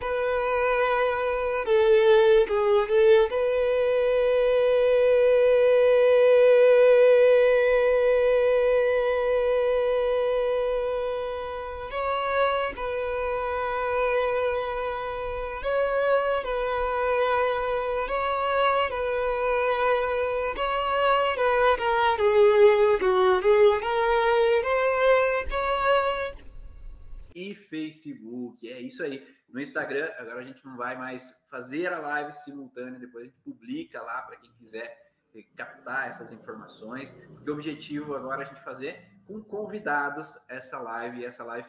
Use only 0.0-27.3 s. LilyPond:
\new Staff \with { instrumentName = "violin" } { \time 4/4 \tempo 4 = 73 b'2 a'4 gis'8 a'8 | b'1~ | b'1~ | b'2~ b'8 cis''4 b'8~ |
b'2. cis''4 | b'2 cis''4 b'4~ | b'4 cis''4 b'8 ais'8 gis'4 | fis'8 gis'8 ais'4 c''4 cis''4 | }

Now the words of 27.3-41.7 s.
e Facebook. É isso aí. No Instagram, agora a gente não vai mais fazer a live simultânea, depois a gente publica lá para quem quiser captar essas informações. Porque o objetivo agora é a gente fazer com convidados essa live e essa live